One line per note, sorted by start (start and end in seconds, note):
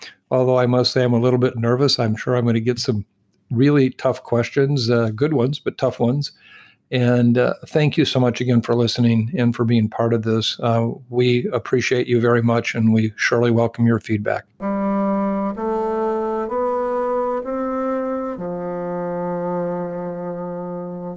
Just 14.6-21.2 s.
14.60 15.54 G3
15.55 16.48 A3
16.48 17.42 B3
17.43 18.37 C4
18.37 21.16 F3